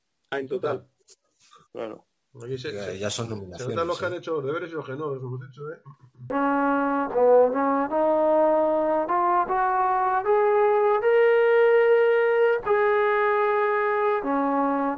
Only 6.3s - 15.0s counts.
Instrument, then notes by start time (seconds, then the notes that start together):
trombone
6.30 C#4
7.13 B3
7.52 C#4
7.90 D#4
9.07 F4
9.48 F#4
10.24 G#4
11.02 A#4
12.66 G#4
14.23 C#4